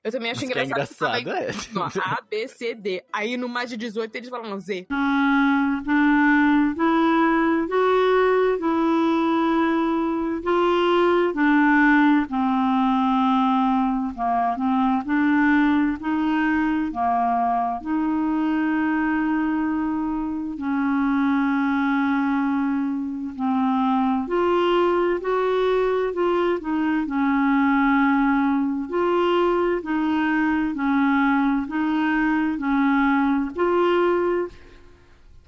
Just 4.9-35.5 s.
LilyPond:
\new Staff \with { instrumentName = "clarinet" } { \time 4/4 \tempo 4 = 65 cis'4 d'4 e'4 fis'4 | e'2 f'4 d'4 | c'2 ais8 c'8 d'4 | dis'4 ais4 dis'2~ |
dis'4 cis'2. | c'4 f'4 fis'4 f'8 dis'8 | cis'2 f'4 dis'4 | cis'4 dis'4 cis'4 f'4 | }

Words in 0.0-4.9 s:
Eu também acho Mas que é engraçado. engraçado, é. que fala, A, B, C, D. Aí no mais de 18 eles falam Z.